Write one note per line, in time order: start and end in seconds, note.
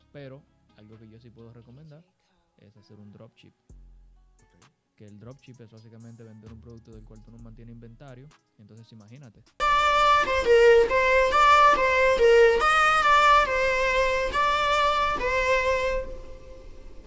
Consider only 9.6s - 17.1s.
9.60 10.24 D5
10.26 10.45 C5
10.45 10.88 A#4
10.89 11.32 C5
11.32 11.74 D5
11.76 12.18 C5
12.18 12.60 A#4
12.60 13.03 D#5
13.03 13.46 D5
13.46 14.31 C5
14.32 15.18 D5
15.19 16.05 C5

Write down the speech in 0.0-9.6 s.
Pero algo que yo sí puedo recomendar es hacer un dropship. ok. Que el dropship es básicamente vender un producto del cual tú no mantienes inventario. Entonces imagínate,